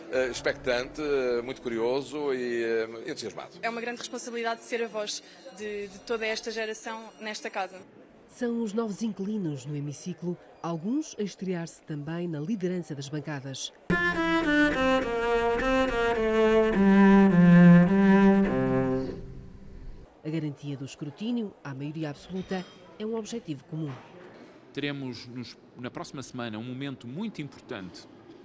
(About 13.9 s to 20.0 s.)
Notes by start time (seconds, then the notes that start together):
13.90 F4
14.15 E4
14.44 D4
14.74 C4
15.02 A#3
15.60 C4
15.89 A#3
16.15 A3
16.75 G3
17.30 F3
17.87 G3
18.48 C3